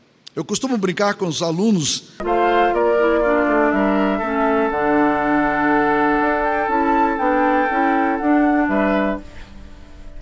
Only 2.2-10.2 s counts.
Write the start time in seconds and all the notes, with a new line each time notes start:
2.20 A3 F4 C5 F5
2.72 A#3 A#4 D5
2.98 E4
3.19 D4 F4
3.46 A3
3.71 G3 A#4 E5
4.18 A3 C#4 A4
4.70 D3 D4 F#5
6.19 D4
6.44 G5
6.68 C#4 E4 A5
7.18 B3 D4 G5
7.69 C#4 E4
8.17 D4 F#5
8.68 G3 B4 E5